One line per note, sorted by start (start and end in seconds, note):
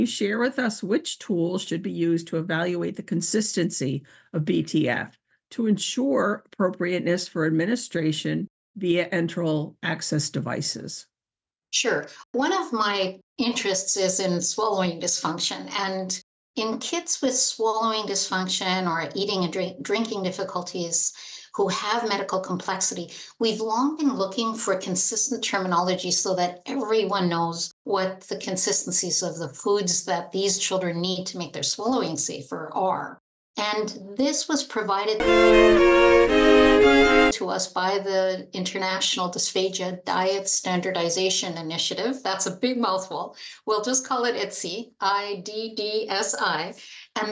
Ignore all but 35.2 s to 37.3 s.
35.20 35.76 A3
35.20 36.27 F4
35.20 35.72 C5
35.27 35.52 F5
35.52 35.76 D#5
35.76 36.28 A#3
35.76 36.28 A#4
35.76 36.28 C#5
36.27 36.80 C4
36.27 36.79 D#4
36.27 37.31 G#4
36.27 36.81 D#5
36.81 37.05 C#4
36.81 37.31 F5
37.05 37.31 C4
37.05 37.31 D#4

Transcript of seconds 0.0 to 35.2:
you share with us which tools should be used to evaluate the consistency of BTF to ensure appropriateness for administration via enteral access devices? Sure. One of my interests is in swallowing dysfunction. And in kids with swallowing dysfunction or eating and drink, drinking difficulties, who have medical complexity, we've long been looking for consistent terminology so that everyone knows what the consistencies of the foods that these children need to make their swallowing safer are. And this was provided